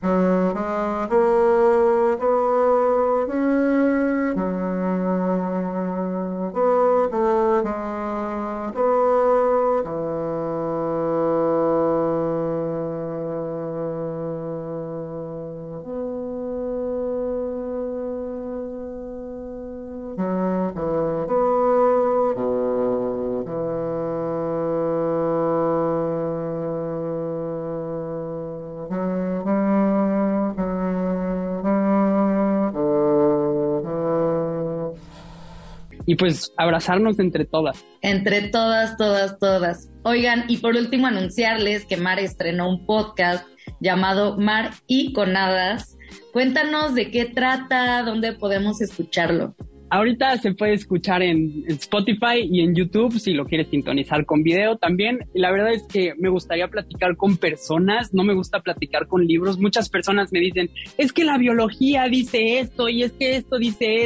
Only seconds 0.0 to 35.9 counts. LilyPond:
\new Staff \with { instrumentName = "bassoon" } { \time 4/4 \tempo 4 = 55 fis8 gis8 ais4 b4 cis'4 | fis2 b8 a8 gis4 | b4 e2.~ | e2~ e8 b4.~ |
b2~ b8 fis8 e8 b8~ | b8 b,4 e2~ e8~ | e2~ e8 fis8 g4 | fis4 g4 d4 e4 | }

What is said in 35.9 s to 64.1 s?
Y pues abrazarnos entre todas. Entre todas, todas, todas. Oigan, y por último anunciarles que Mar estrenó un podcast llamado Mar y Conadas. Cuéntanos de qué trata, dónde podemos escucharlo. Ahorita se puede escuchar en Spotify y en YouTube si lo quieres sintonizar con video también. La verdad es que me gustaría platicar con personas, no me gusta platicar con libros. Muchas personas me dicen, es que la biología dice esto y es que esto dice